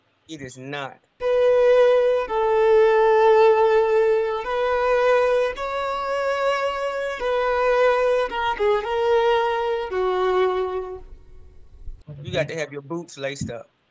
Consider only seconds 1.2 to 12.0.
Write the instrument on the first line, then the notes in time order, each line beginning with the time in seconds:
violin
1.20 B4
2.27 A4
4.44 B4
5.56 C#5
7.20 B4
8.29 A#4
8.57 G#4
8.84 A#4
9.89 F#4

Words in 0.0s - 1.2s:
It is not.